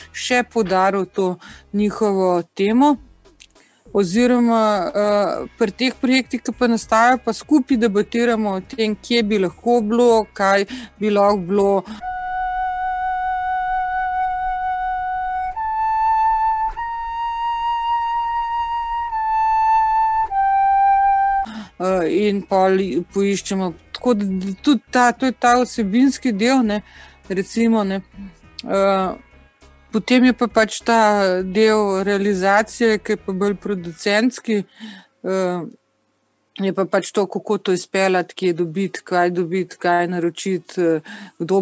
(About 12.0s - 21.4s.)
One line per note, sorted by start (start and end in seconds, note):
12.00 15.53 F#5
15.53 16.71 A5
16.75 19.09 A#5
19.09 20.27 A5
20.29 21.45 G5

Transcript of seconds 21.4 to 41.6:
uh, in pa poiščemo. Tako da tudi ta, to je ta osebinski del, ne, recimo. Ne, uh, Potem je pa pač ta del realizacije, ki je pa bolj producentski, uh, je pa pač to, kako to izpeljati, kje dobiti, kaj dobiti, kaj naročiti, uh, kdo